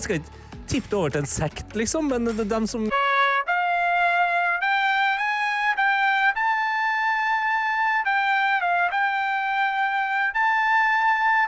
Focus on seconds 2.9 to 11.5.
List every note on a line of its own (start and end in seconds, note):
2.90 3.45 C#5
3.47 4.61 F5
4.61 5.18 G5
5.18 5.75 G#5
5.76 6.34 G5
6.35 8.05 A5
8.05 8.61 G5
8.61 8.89 F5
8.91 10.34 G5
10.34 11.48 A5